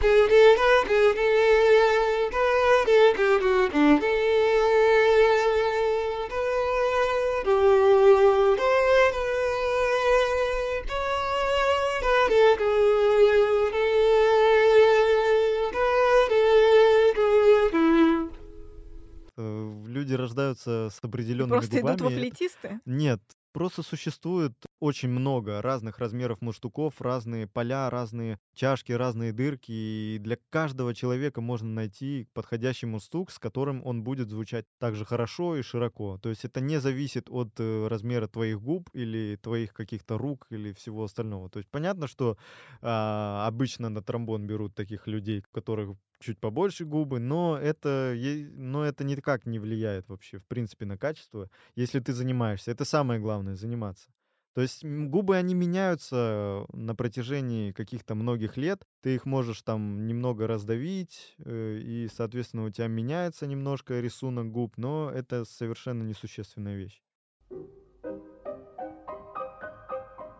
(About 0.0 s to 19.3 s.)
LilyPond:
\new Staff \with { instrumentName = "violin" } { \time 4/4 \tempo 4 = 105 gis'8 a'8 b'8 gis'8 a'2 | b'4 a'8 g'8 fis'8 d'8 a'4~ | a'2. b'4~ | b'4 g'2 c''4 |
b'2. cis''4~ | cis''4 b'8 a'8 gis'2 | a'2.~ a'8 b'8~ | b'8 a'4. gis'4 e'4 | }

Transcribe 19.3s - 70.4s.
Э, люди рождаются с определенными просто губами. Просто идут во флейтисты? Нет, Просто существует очень много разных размеров мундштуков, разные поля, разные чашки, разные дырки, и для каждого человека можно найти подходящий мундштук, с которым он будет звучать также хорошо и широко. То есть это не зависит от э, размера твоих губ или твоих каких-то рук или всего остального. То есть понятно, что а, обычно на тромбон берут таких людей, у которых чуть побольше губы, но это, но это никак не влияет вообще, в принципе, на качество, если ты занимаешься. Это самое главное, заниматься. То есть губы, они меняются на протяжении каких-то многих лет. Ты их можешь там немного раздавить, э, и, соответственно, у тебя меняется немножко рисунок губ, но это совершенно несущественная вещь.